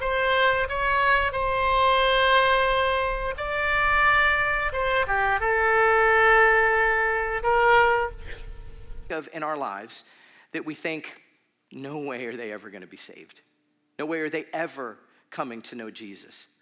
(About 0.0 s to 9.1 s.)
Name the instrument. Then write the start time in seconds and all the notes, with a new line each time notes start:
oboe
0.00 C5
0.69 C#5
1.32 C5
3.37 D5
4.72 C5
5.07 G4
5.40 A4
7.42 A#4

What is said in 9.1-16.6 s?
of in our lives that we think, no way are they ever going to be saved. No way are they ever coming to know Jesus.